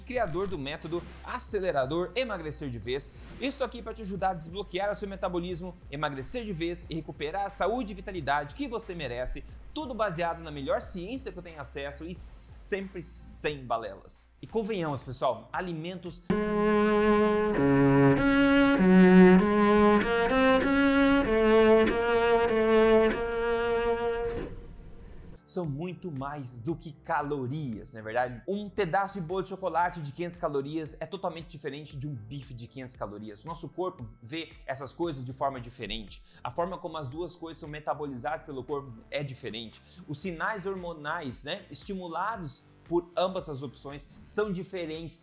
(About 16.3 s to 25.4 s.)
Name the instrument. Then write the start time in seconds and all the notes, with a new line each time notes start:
cello
16.30 G#3
17.57 C#3
18.17 C#4
18.78 F#3
19.39 G#3
20.02 A#3
20.30 C4
20.63 C#4
21.25 A3
21.88 A#3
22.49 A3
23.12 A#3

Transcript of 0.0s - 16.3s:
criador do método acelerador emagrecer de vez. Estou aqui para te ajudar ajudar a desbloquear o seu metabolismo, emagrecer de vez e recuperar a saúde e vitalidade que você merece, tudo baseado na melhor ciência que eu tenho acesso e sempre sem balelas. E convenhamos, pessoal, alimentos